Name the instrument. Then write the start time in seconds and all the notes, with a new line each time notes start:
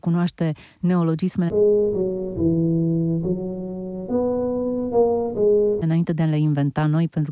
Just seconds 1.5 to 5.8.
tuba
1.50 G#3
1.93 F#3
2.36 E3
3.23 F#3
4.08 B3
4.91 A#3
5.35 G#3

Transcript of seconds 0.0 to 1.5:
cunoaște neologismele